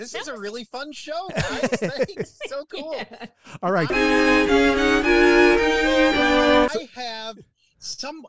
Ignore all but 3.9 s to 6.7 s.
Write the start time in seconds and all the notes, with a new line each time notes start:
3.90 C4 D#4 G#4 G#5
4.47 C#4 F5
4.76 D#4 F#5
5.02 D4 F4 A#4 G#5
5.57 D#4 G5
5.84 C5
6.12 B3 D4 D5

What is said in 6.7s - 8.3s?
So, I have some.